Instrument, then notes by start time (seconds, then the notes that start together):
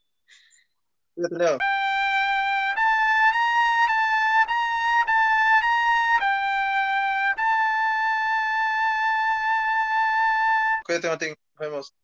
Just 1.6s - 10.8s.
trumpet
1.60 G5
2.76 A5
3.32 A#5
3.88 A5
4.47 A#5
5.07 A5
5.62 A#5
6.20 G5
7.37 A5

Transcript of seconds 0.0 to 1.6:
Cuídate, Leo.